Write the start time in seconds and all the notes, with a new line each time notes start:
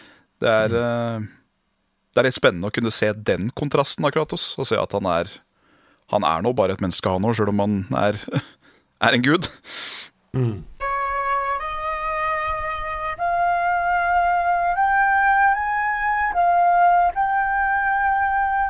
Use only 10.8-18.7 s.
10.80 C#5
11.59 D#5
13.18 F5
14.75 G5
15.54 G#5
16.33 F5
17.14 G5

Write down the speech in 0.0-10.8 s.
Det er, det er litt spennende å kunne se den kontrasten av Kratos, og se at han er han er nå bare et menneske, han òg, sjøl om han er, er en gud.